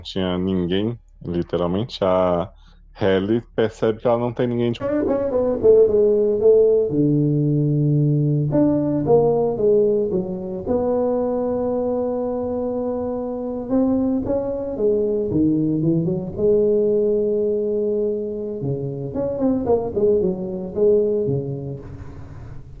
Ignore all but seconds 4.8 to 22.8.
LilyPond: \new Staff \with { instrumentName = "tuba" } { \time 4/4 \tempo 4 = 113 d'8 cis'8 b8 a8 gis4 a4 | d2. d'4 | ais4 gis4 fis4 b4~ | b1~ |
b8. c'4 cis'4 gis4 dis16~ | dis8. e8 fis8 gis2~ gis16~ | gis2 cis4 cis'8 c'8 | ais8 gis8 fis4 gis4 cis4 | }